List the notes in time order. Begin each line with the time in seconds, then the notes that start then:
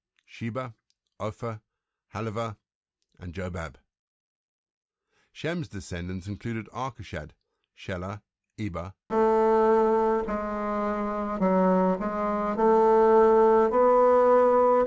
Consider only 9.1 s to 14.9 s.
9.10 A3
10.27 G#3
11.39 F#3
11.99 G#3
12.56 A3
13.70 B3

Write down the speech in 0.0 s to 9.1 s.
Sheba, Ophir, Havilah, and Jobab. Shem's descendants included Arpachshad, Shelah, Eber,